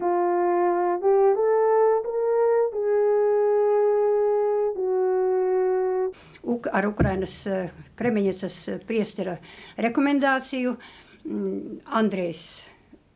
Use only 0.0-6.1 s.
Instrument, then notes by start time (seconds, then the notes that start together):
horn
0.00 F4
1.01 G4
1.35 A4
2.04 A#4
2.72 G#4
4.75 F#4